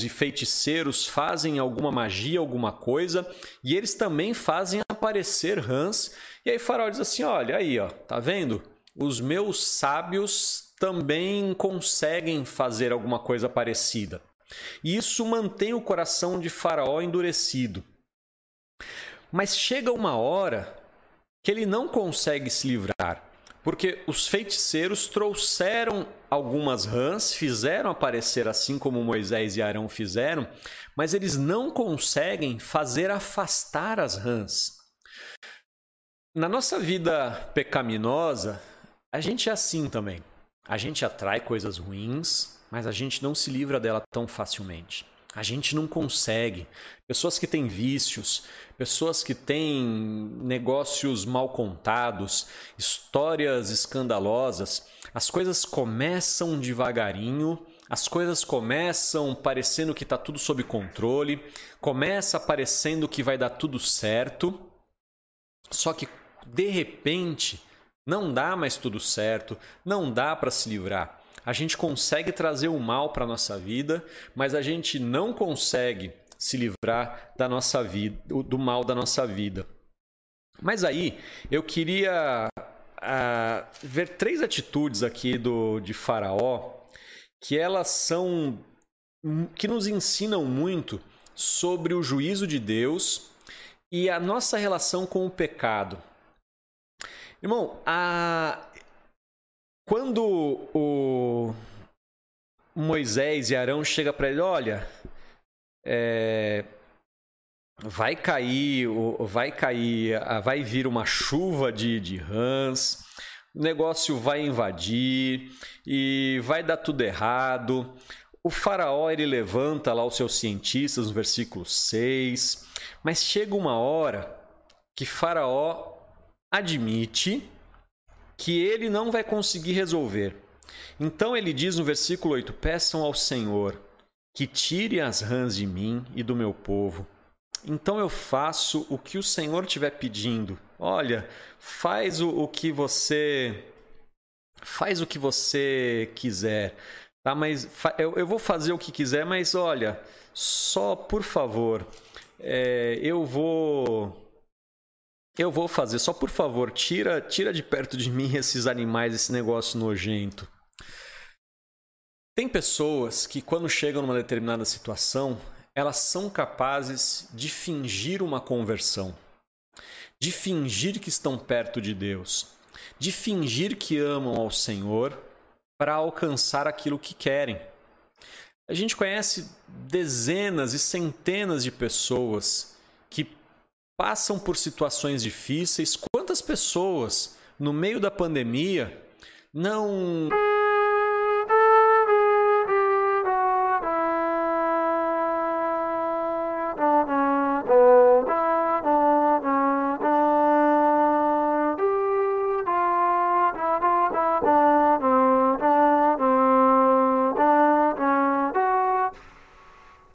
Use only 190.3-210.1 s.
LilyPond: \new Staff \with { instrumentName = "trombone" } { \time 4/4 \tempo 4 = 102 gis'2 a'4 gis'4 | g'4 fis'4 e'2~ | e'2. d'8 cis'8~ | cis'8 b4 e'4 d'4 cis'8~ |
cis'8 d'2. g'8~ | g'4 f'4. e'8 f'8 e'8 | d'4 c'4 d'4 c'4~ | c'4 d'4 cis'4 fis'4 | }